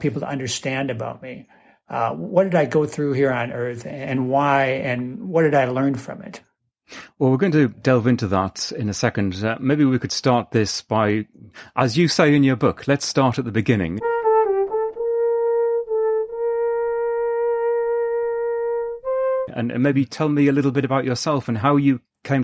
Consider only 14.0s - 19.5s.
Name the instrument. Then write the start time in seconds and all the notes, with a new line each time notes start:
horn
14.01 A#4
14.23 A4
14.44 G4
14.70 A4
14.96 A#4
15.87 A4
16.28 A#4
19.03 C5